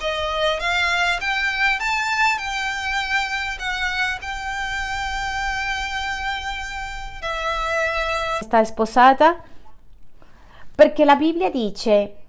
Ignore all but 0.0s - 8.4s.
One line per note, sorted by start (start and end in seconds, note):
0.00 0.59 D#5
0.59 1.19 F5
1.20 1.79 G5
1.79 2.38 A5
2.38 3.58 G5
3.59 4.19 F#5
4.21 7.21 G5
7.21 8.41 E5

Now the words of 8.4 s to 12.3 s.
sta sposata. Perché la Bibbia dice